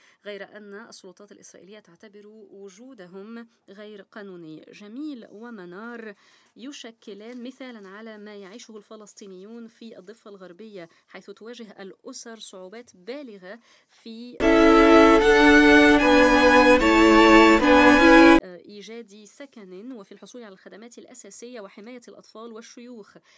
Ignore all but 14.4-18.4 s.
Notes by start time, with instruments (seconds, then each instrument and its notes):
14.40 cello C#4, viola E4, violin A4 E5
15.20 viola D4, cello D4, violin F#5
15.98 cello B3, violin B4 G#5
16.79 cello A3, viola E4, violin C#5 A5
17.59 cello B3, viola D4, violin B4 G#5
17.97 cello C#4, viola E4